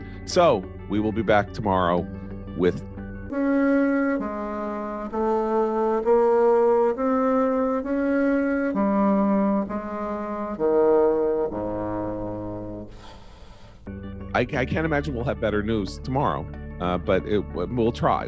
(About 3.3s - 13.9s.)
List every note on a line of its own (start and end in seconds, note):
3.30 4.19 C#4
4.19 5.10 G#3
5.11 6.02 A3
6.04 6.94 A#3
6.95 7.82 C4
7.82 8.73 C#4
8.73 9.64 G3
9.68 10.57 G#3
10.57 11.48 D#3
11.50 12.86 G#2